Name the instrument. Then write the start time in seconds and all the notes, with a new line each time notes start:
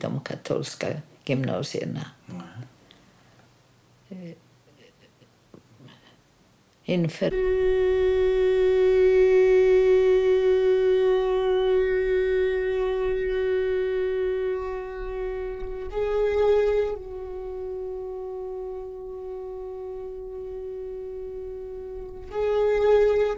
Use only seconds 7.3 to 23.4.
viola
7.31 F#4
15.91 G#4
16.94 F#4
22.30 G#4